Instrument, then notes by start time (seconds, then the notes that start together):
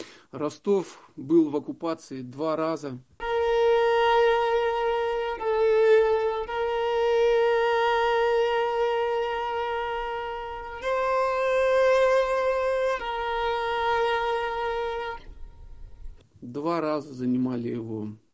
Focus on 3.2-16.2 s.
violin
3.20 A#4
5.38 A4
6.46 A#4
10.81 C5
12.99 A#4